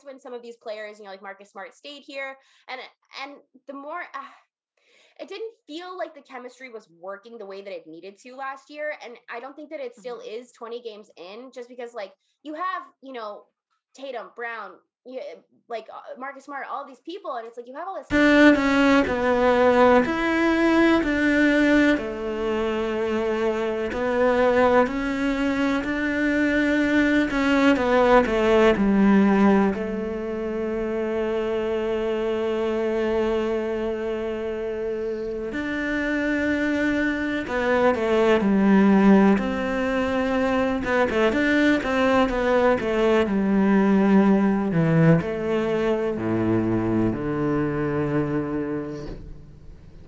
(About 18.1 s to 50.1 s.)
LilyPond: \new Staff \with { instrumentName = "cello" } { \time 4/4 \tempo 4 = 62 d'8 cis'8 b4 e'4 d'4 | a2 b4 cis'4 | d'4. cis'8 b8 a8 g4 | a1~ |
a2 d'2 | b8 a8 g4 c'4. b16 a16 | d'8 c'8 b8 a8 g4. e8 | a4 a,4 d2 | }